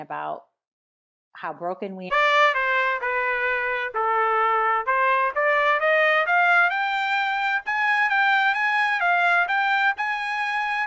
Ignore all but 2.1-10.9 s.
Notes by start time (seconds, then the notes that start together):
2.10 D5
2.54 C5
3.01 B4
3.94 A4
4.86 C5
5.35 D5
5.79 D#5
6.26 F5
6.69 G5
7.65 G#5
8.09 G5
8.54 G#5
9.00 F5
9.47 G5
9.97 G#5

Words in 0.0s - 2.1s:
about how broken we